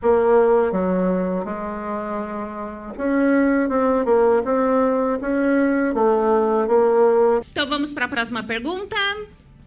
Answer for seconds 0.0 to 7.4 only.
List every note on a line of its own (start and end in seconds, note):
0.02 0.72 A#3
0.72 1.44 F#3
1.44 2.93 G#3
2.97 3.69 C#4
3.69 4.05 C4
4.05 4.42 A#3
4.44 5.19 C4
5.21 5.94 C#4
5.94 6.67 A3
6.67 7.41 A#3